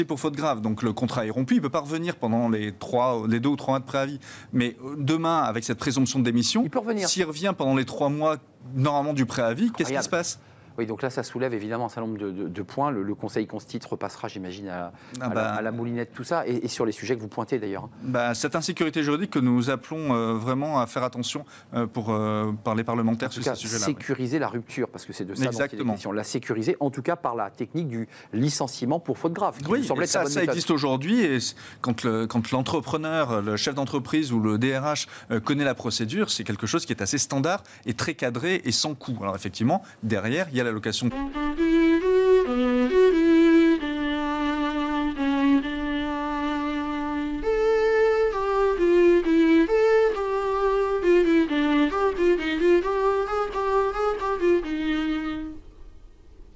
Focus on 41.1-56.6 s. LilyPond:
\new Staff \with { instrumentName = "viola" } { \time 4/4 \tempo 4 = 133 cis'8 d'8 e'4 fis'4 b4 | fis'8 e'4. d'2~ | d'4 cis'4 d'2~ | d'2 a'2 |
g'4 f'4 e'4 a'4 | g'2 f'8 e'8 d'4 | g'8 f'8 dis'8 f'8 g'4 gis'8 g'8~ | g'8 gis'8 g'8 f'8 dis'2 | }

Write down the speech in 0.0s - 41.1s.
pour faute grave, donc le contrat est rompu. Il peut pas revenir pendant les trois, les deux ou trois mois de préavis. Mais euh, demain, avec cette présomption de démission. S'il revient pendant les trois mois normalement du préavis, qu'est-ce qui se passe? Oui, donc là, ça soulève évidemment un certain nombre de, points. Le, Conseil constite repassera, j'imagine, à, ah bah. la, moulinette, tout ça, et, sur les sujets que vous pointez d'ailleurs. Hein. Bah, cette insécurité juridique que nous appelons euh, vraiment à faire attention euh, pour, euh, par les parlementaires sur ce sujet-là. Sécuriser la rupture, parce que c'est de ça Exactement. dont il est La sécuriser, en tout cas par la technique du licenciement pour faute grave. Oui, ça, ça existe aujourd'hui, et quand, quand l'entrepreneur, le chef d'entreprise ou le DRH connaît la procédure, c'est quelque chose qui est assez standard et très cadré et sans coût. Alors effectivement, derrière, il y a la location